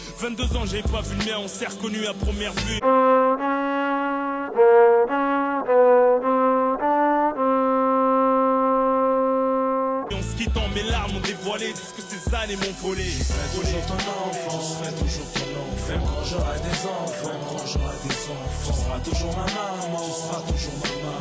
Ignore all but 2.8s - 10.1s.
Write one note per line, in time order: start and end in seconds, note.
2.82 3.37 C4
3.37 4.52 C#4
4.55 5.07 A#3
5.07 5.64 C#4
5.65 6.21 B3
6.21 6.78 C4
6.79 7.35 D4
7.35 10.06 C4